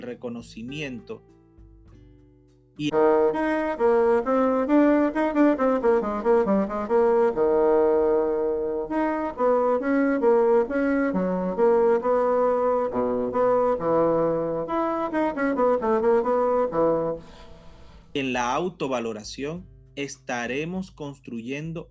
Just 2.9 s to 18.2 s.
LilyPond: \new Staff \with { instrumentName = "bassoon" } { \time 4/4 \tempo 4 = 135 dis4 dis'4 ais4 c'4 | d'4 dis'8 d'8 c'8 ais8 gis8 ais8 | g8 gis8 ais4 dis2~ | dis4. dis'4 b4 cis'8~ |
cis'8 ais4 cis'4 fis4 ais8~ | ais8 b2 b,4 b8~ | b8 e2 e'4 dis'8 | cis'8 b8 a8 ais8 b4 e4 | }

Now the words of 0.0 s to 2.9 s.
reconocimiento y